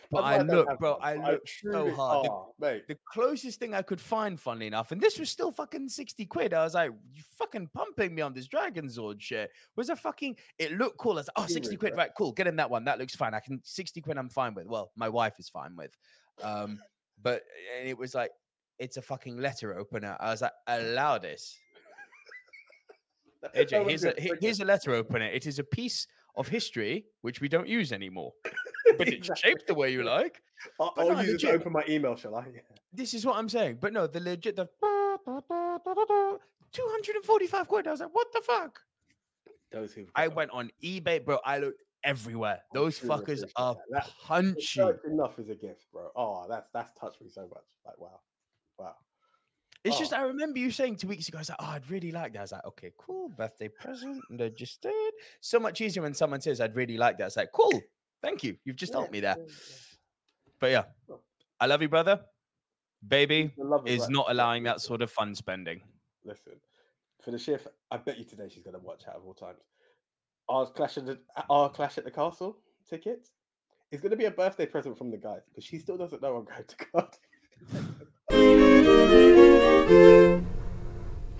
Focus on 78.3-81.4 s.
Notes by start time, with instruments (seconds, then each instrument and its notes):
78.30 tuba G#3, viola C4 D#4, violin C5
78.58 violin C#5
78.82 tuba G3, viola A#3, violin D#5
79.07 tuba A3, viola C4 F4
79.33 tuba A#3, viola C#4, violin C#5
79.61 viola D#4 G4
79.85 tuba F3, viola F4 A4, violin C5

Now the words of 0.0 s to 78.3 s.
But why I don't look, bro, one. I looked so truly- hard. The- oh, mate. The closest thing I could find, funnily enough, and this was still fucking 60 quid. I was like, you fucking pumping me on this Dragonzord shit. Was a fucking, it looked cool. I was like, oh, 60 quid, right, cool. Get him that one. That looks fine. I can, 60 quid, I'm fine with. Well, my wife is fine with. Um, but, and it was like, it's a fucking letter opener. I was like, allow this. AJ, here's a, here's a letter opener. It is a piece of history which we don't use anymore, but it's Exactly. shaped the way you like. I'll, I'll no, use it to open my email, shall I? Yeah. This is what I'm saying. But no, the legit the 245 quid. I was like, what the fuck? Those who I went on eBay, bro. I looked everywhere. Oh, Those Really fuckers are that. That- punchy. Church enough is a gift, bro. Oh, that's that's touched me so much. Like, wow, wow. It's oh. just Oh. I remember you saying two weeks ago, I was like, oh, I'd really like that. I was like, okay, cool, birthday present. And I just did. So much easier when someone says I'd really like that. It's like, cool, thank you. You've just helped me there. Yeah, yeah. But yeah, I love you, brother. Baby is right not allowing that sort of fun spending. Listen, for the shift, I bet you today she's gonna watch out of all times. Our clash at the our clash at the castle tickets is gonna be a birthday present from the guys because she still doesn't know I'm going to Cardiff.